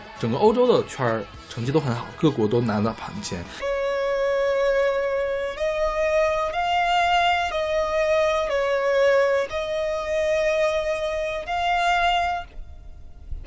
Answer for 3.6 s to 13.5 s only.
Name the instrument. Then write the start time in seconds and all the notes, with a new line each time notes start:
violin
3.60 C#5
5.56 D#5
6.52 F5
7.51 D#5
8.49 C#5
9.50 D#5
11.46 F5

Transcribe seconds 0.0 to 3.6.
整个欧洲的圈成绩都很好，各国都拿到榜前，